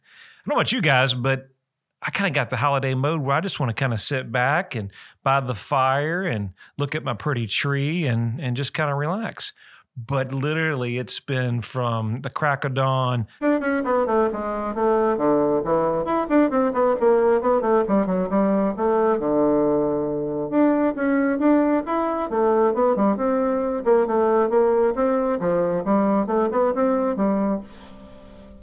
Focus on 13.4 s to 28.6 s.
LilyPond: \new Staff \with { instrumentName = "bassoon" } { \time 4/4 \tempo 4 = 135 d'8 cis'8 b8 a8 gis4 a4 | d4 e4 e'8 d'8 c'8 b8 | ais4 b8 a8 g8 fis8 g4 | a4 d2. |
d'4 cis'4 d'4 e'4 | a4 b8 g8 c'4. ais8 | a4 ais4 c'4 f4 | g4 a8 b8 c'4 g4 | }